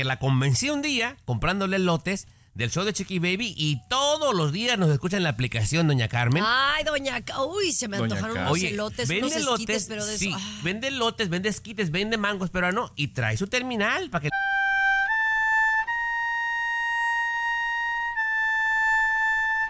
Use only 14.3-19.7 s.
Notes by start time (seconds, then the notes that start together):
14.30 G5
15.07 A5
15.86 A#5
18.15 A5